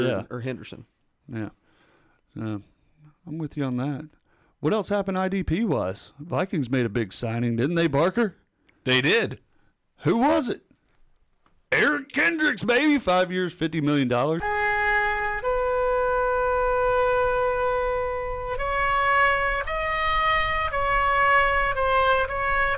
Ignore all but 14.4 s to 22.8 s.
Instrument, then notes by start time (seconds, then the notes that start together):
oboe
14.40 G#4
15.42 B4
18.58 C#5
19.66 D#5
20.71 C#5
21.74 C5
22.28 C#5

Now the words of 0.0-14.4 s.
Booker or Henderson. Yeah. Uh, I'm with you on that. What else happened IDP wise? Vikings made a big signing, didn't they, Barker? they did. Who was it? Eric Kendricks, baby. Five years, $50 million.